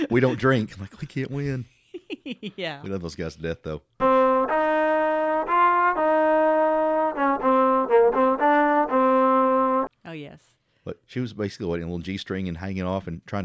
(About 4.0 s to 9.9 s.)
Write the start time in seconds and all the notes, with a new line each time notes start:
4.00 C4
4.49 D#4
5.47 F4
5.96 D#4
7.15 C#4
7.41 C4
7.88 A#3
8.14 C4
8.39 D4
8.89 C4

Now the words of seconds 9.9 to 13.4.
Oh, yes. But she was basically what, in a little G string and hanging off and trying